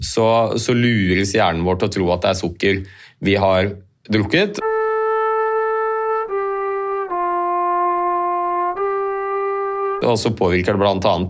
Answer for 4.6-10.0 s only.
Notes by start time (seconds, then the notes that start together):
4.60 A4
6.27 G4
7.09 F4
8.76 G4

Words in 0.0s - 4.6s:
så, så lures hjernen vår til å tro at det er sukker vi har drukket,